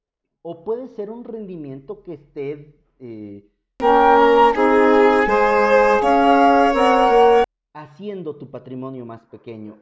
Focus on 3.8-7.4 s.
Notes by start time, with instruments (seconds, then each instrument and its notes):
3.80 bassoon A#3, saxophone C#4, violin A#4, flute G5
4.18 flute A#5
4.52 bassoon C4, saxophone D#4, violin G#4, flute G#5
5.25 bassoon G#3, saxophone G#4, violin C5
6.01 bassoon C#4, violin C#5, flute F5
6.72 bassoon C4, saxophone A#4, flute F#5
7.08 bassoon A#3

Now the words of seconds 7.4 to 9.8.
haciendo tu patrimonio más pequeño.